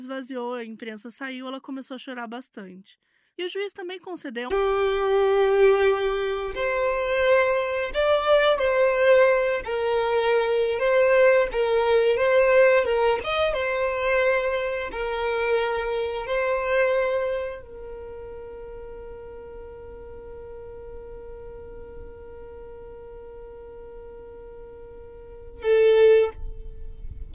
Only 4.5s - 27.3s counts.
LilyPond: \new Staff \with { instrumentName = "violin" } { \time 4/4 \tempo 4 = 88 g'2. c''4~ | c''4 d''4 c''4. ais'8~ | ais'4~ ais'16 c''4 ais'4 c''8.~ | c''16 ais'8 dis''8 c''2 ais'8.~ |
ais'4~ ais'16 c''2 ais'8.~ | ais'1~ | ais'1~ | ais'2. a'4 | }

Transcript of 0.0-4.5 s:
esvaziou e a imprensa saiu, ela começou a chorar bastante. E o juiz também concedeu